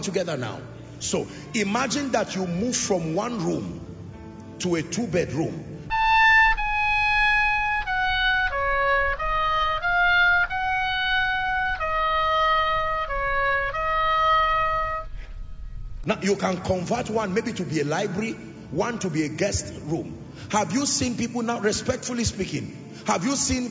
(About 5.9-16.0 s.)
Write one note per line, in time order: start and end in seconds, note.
5.90 6.55 A5
6.57 7.85 G#5
7.85 8.51 F#5
8.51 9.16 C#5
9.18 9.81 D#5
9.81 10.46 F5
10.49 11.79 F#5
11.79 13.08 D#5
13.08 13.72 C#5
13.72 15.03 D#5